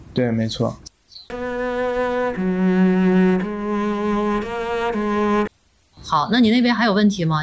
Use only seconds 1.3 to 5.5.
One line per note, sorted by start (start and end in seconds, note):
1.30 2.33 B3
2.36 3.40 F#3
3.41 4.42 G#3
4.42 4.93 A#3
4.93 5.45 G#3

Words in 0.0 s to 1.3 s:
对，没错。